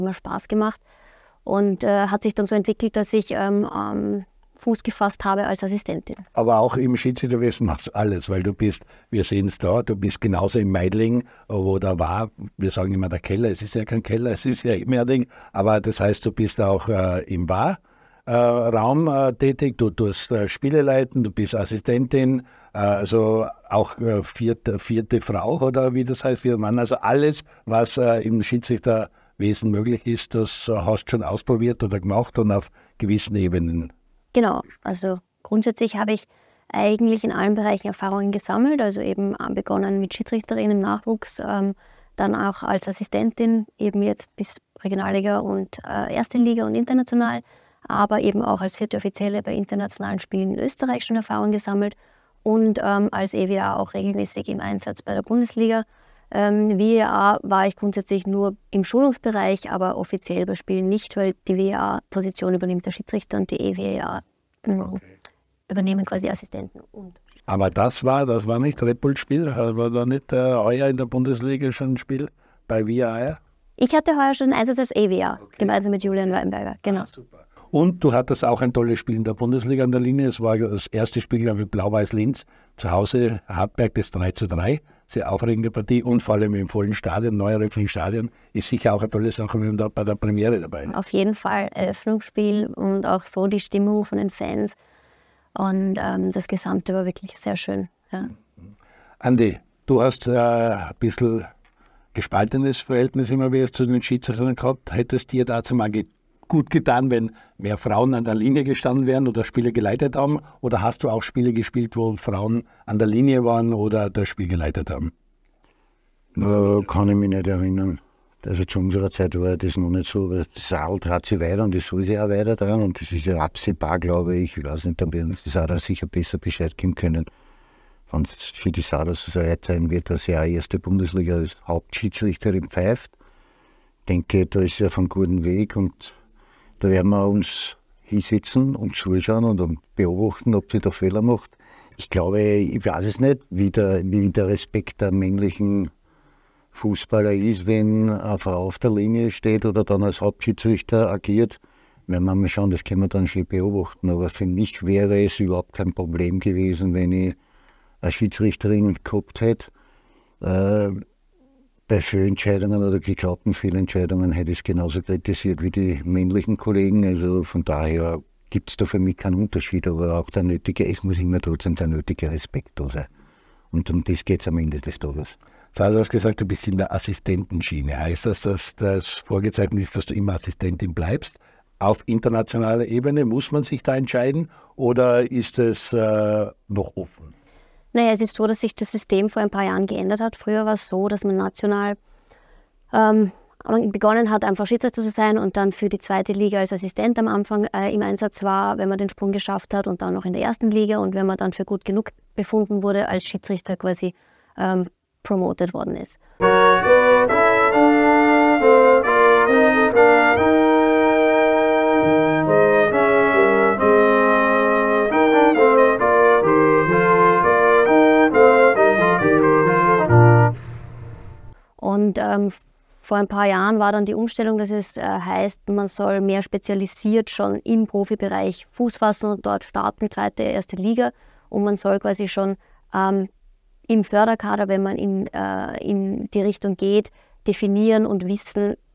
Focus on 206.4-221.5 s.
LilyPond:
<<
  \new Staff \with { instrumentName = "trumpet" } { \time 4/4 \tempo 4 = 136 cis''4 d''4 e''4 f''4~ | f''2 d''4 dis''4 | f''4 g''2.~ | g''4.~ g''16 dis''4 e''4~ e''16~ |
e''8. dis''2. g''16~ | g''8. f''8 dis''8 d''4 c''4~ c''16~ | c''4 d''4 g''4 f''4 | dis''4 d''8 c''4. ais'4 | }
  \new Staff \with { instrumentName = "horn" } { \time 4/4 ais'4 b'4 a'2~ | a'4 c''4 ais'4. a'8 | ais'1~ | ais'4.~ ais'16 c''4 gis'4 ais'16~ |
ais'8. gis'2. ais'16~ | ais'8. c''4 ais'2 a'16~ | a'4 ais'2 c''4 | ais'8 a'8 ais'4. a'8 f'4 | }
  \new Staff \with { instrumentName = "trombone" } { \time 4/4 fis'2 e'4 d'4~ | d'4 c'4 f'4 dis'4 | d'4 dis'2.~ | dis'2~ dis'8. cis'4~ cis'16~ |
cis'8. c'2. dis'16~ | dis'16 d'8 c'4 f'4 g'4 f'16~ | f'2 dis'4 c'4 | dis'8 f'8 g'4 f'8. dis'16 d'4 | }
  \new Staff \with { instrumentName = "tuba" } { \time 4/4 fis4 b4 cis'4 d'4~ | d'4 a4 ais4 c'4 | ais4 dis'2.~ | dis'8. dis4 gis4 cis'4 g16~ |
g8. gis2. dis'16~ | dis'8. a4 ais4 dis4 f16~ | f4 ais4 dis'4 a4 | g8 f8 dis4 f4 ais,4 | }
>>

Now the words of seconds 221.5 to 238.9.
Und ähm, vor ein paar Jahren war dann die Umstellung, dass es äh, heißt, man soll mehr spezialisiert schon im Profibereich Fuß fassen und dort starten, zweite, erste Liga. Und man soll quasi schon ähm, im Förderkader, wenn man in, äh, in die Richtung geht, definieren und wissen,